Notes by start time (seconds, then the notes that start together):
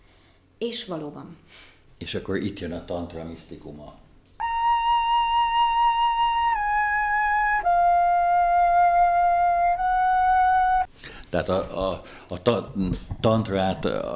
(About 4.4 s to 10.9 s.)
4.40 A#5
6.54 G#5
7.62 F5
9.76 F#5